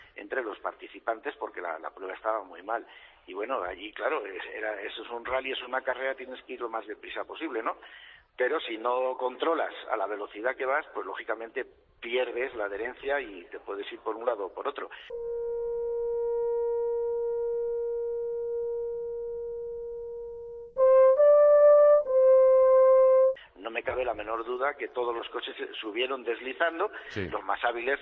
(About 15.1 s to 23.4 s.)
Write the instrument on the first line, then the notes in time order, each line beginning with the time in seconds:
horn
15.10 A#4
20.76 C5
21.17 D5
22.06 C5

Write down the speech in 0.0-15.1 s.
entre los participantes porque la, prueba estaba muy mal. Y bueno, allí, claro, era, eso es un rally, es una carrera, tienes que ir lo más deprisa posible, ¿no? Pero si no controlas a la velocidad que vas, pues lógicamente pierdes la adherencia y te puedes ir por un lado o por otro.